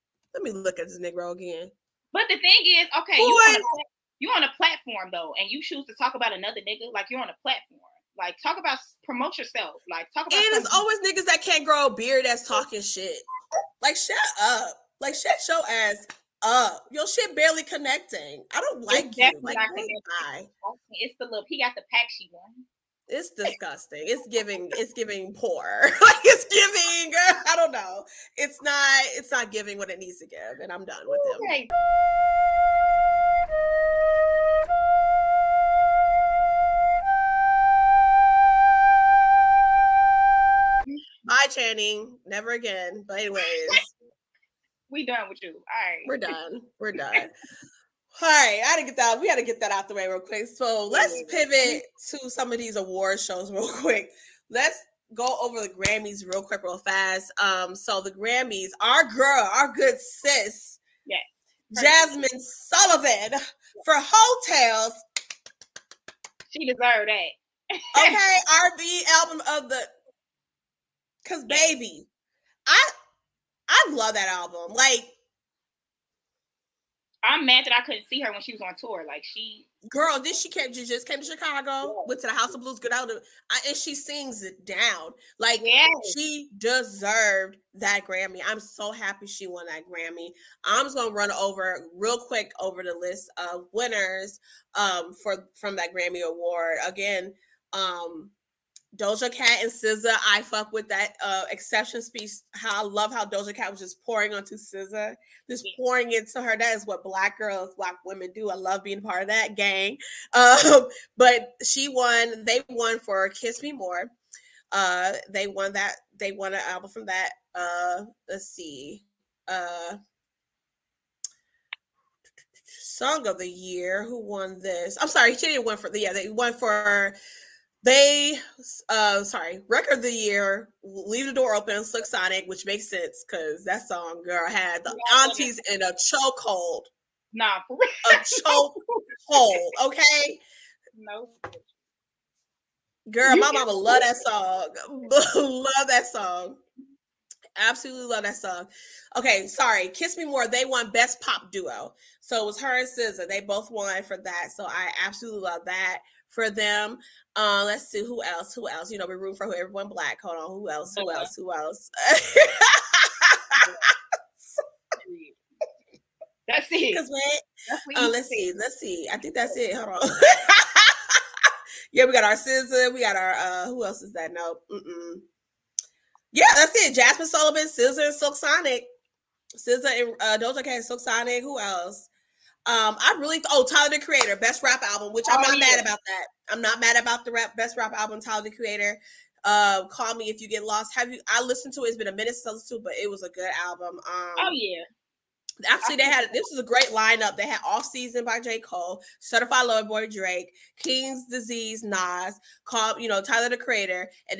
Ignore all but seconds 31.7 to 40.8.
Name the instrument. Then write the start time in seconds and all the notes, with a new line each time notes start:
flute
31.70 F5
33.48 D#5
34.67 F5
37.00 G5